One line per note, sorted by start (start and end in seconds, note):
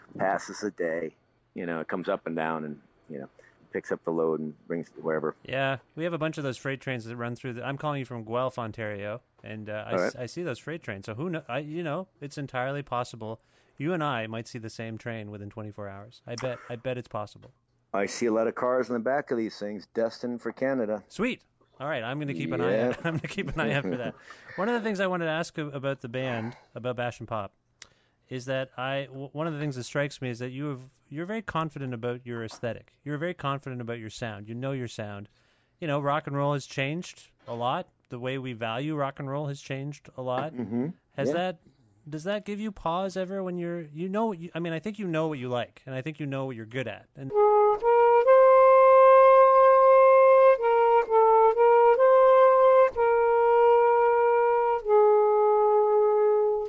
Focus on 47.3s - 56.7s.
47.30 47.77 G#4
47.81 48.24 A#4
48.24 50.57 C5
50.57 51.04 A#4
51.06 51.53 A4
51.54 51.96 A#4
51.96 52.90 C5
52.95 54.81 A#4
54.81 56.68 G#4